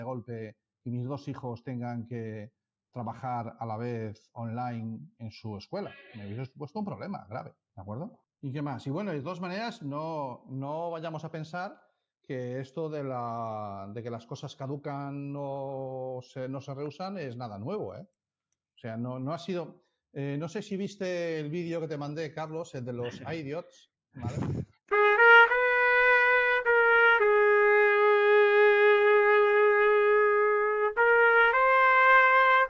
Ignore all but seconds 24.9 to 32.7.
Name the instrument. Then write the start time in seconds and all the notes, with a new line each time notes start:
trumpet
24.91 G#4
25.17 A#4
25.49 B4
26.65 A#4
27.19 G#4
30.97 A#4
31.52 C5